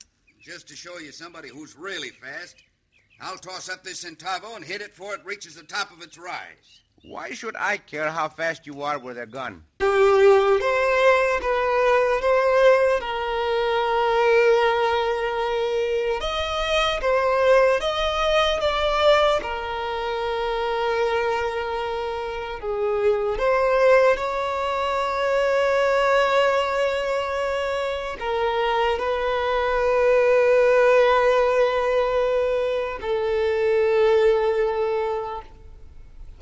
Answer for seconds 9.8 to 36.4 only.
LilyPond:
\new Staff \with { instrumentName = "violin" } { \time 4/4 \tempo 4 = 75 g'4 c''4 b'4 c''4 | ais'1 | dis''4 c''4 dis''4 d''4 | ais'1 |
gis'4 c''4 cis''2~ | cis''2. ais'4 | b'1~ | b'4 a'2. | }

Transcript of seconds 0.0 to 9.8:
Just to show you somebody who's really fast, I'll toss up this Centavo and hit it before it reaches the top of its rise. Why should I care how fast you are with a gun?